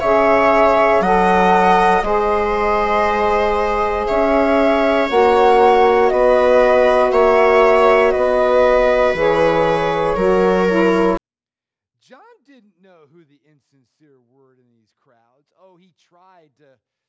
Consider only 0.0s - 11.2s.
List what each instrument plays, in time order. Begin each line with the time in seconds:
0.00 bassoon C#3, saxophone G#4, viola C#5, flute E5
1.00 bassoon F#3, saxophone A4, viola D#5, flute F#5
2.01 bassoon G#3, saxophone G#4, viola C5, flute D#5
4.06 bassoon C#4, viola C#5, flute E5
5.08 bassoon A#3, saxophone F#4, flute F#5
6.08 bassoon B3, viola B4, flute D#5
7.10 bassoon A#3, viola C#5, flute E5
8.11 bassoon B3, viola B4, flute D#5
9.14 bassoon E3, saxophone G#4, flute C#5
10.15 bassoon F#3, saxophone F#4, viola A#4
10.68 saxophone E4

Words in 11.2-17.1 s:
John didn't know who the insincere were in these crowds. Oh, he tried to